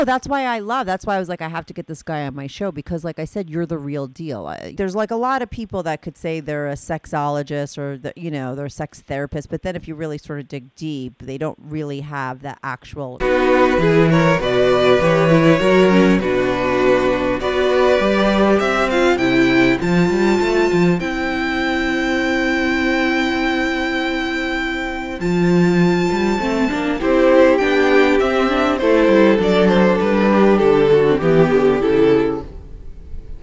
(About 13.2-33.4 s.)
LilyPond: <<
  \new Staff \with { instrumentName = "violin" } { \time 4/4 \tempo 4 = 100 b'4. cis''8 d''4 cis''4~ | cis''4 b'2 d''4~ | d''4 e''8 f''8 g''4 a''4~ | a''4 g''2.~ |
g''1 | a''2. c''4 | g''4 e''4 c''4 d''8 c''8 | b'4 a'4 g'4 a'4 | }
  \new Staff \with { instrumentName = "violin" } { \time 4/4 fis'4 gis'8 ais'8 b'2 | ais'4 fis'2 b'4~ | b'4 c''2.~ | c''1~ |
c''1~ | c''2. g'4~ | g'2 a'2~ | a'8 g'4 fis'8 g'2 | }
  \new Staff \with { instrumentName = "viola" } { \time 4/4 dis'4 e'4 fis'4 g'8 e'8 | fis'8 cis'8 d'2 fis'4 | g'4. f'8 e'4 f'4~ | f'4 e'2.~ |
e'1 | f'2 c'8 d'8 e'4 | d'4 c'8 d'8 e'4 d'4~ | d'4.~ d'16 c'16 b4 e'4 | }
  \new Staff \with { instrumentName = "cello" } { \time 4/4 b4 e4 b,4 e4 | fis4 b,2 b4 | g4 c'4 c4 f8 g8 | a8 f8 c'2.~ |
c'1 | f4. g8 a8 ais8 c'4 | b4 c'4 a8 g8 fis4 | g4 d4 e8 d8 cis4 | }
>>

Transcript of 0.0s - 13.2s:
that's why I love. That's why I was like, I have to get this guy on my show because, like I said, you're the real deal. I, there's like a lot of people that could say they're a sexologist or the, you know they're a sex therapist, but then if you really sort of dig deep, they don't really have the actual